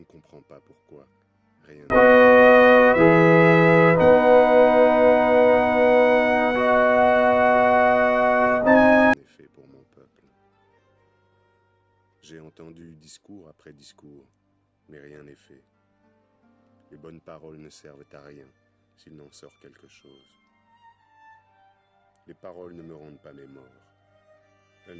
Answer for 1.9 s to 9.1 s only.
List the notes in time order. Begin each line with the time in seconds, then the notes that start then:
1.90 B3 F#4 B4 D#5
2.93 E3 G#4 E5
3.95 B3 D#4 F#5
6.54 F#4 D#5
8.64 C4 D#4 G#5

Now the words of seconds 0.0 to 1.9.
ne comprends pas pourquoi rien